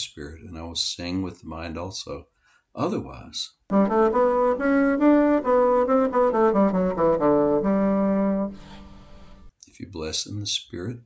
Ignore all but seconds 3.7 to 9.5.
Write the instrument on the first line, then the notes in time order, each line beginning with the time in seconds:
bassoon
3.70 G3
3.88 A3
4.12 B3
4.58 C#4
4.98 D4
5.43 B3
5.86 C4
6.12 B3
6.31 A3
6.53 G3
6.72 F#3
6.96 E3
7.18 D3
7.62 G3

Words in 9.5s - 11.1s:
if you bless in the Spirit